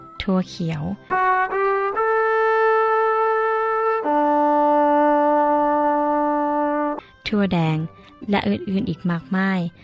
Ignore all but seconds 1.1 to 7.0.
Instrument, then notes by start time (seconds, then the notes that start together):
trombone
1.10 F#4
1.51 G4
1.95 A4
4.03 D4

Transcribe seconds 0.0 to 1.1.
ทั่วเขียว